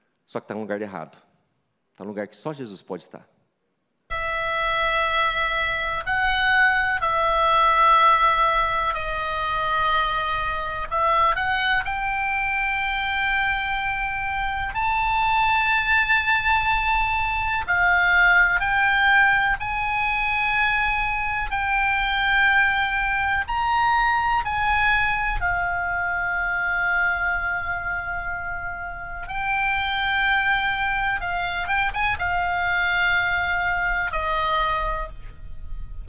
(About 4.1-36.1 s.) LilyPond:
\new Staff \with { instrumentName = "oboe" } { \time 4/4 \tempo 4 = 62 e''2 fis''4 e''4~ | e''4 dis''2 e''8 fis''8 | g''2. a''4~ | a''2 f''4 g''4 |
gis''2 g''2 | ais''4 gis''4 f''2~ | f''2 g''2 | f''8 g''16 gis''16 f''2 dis''4 | }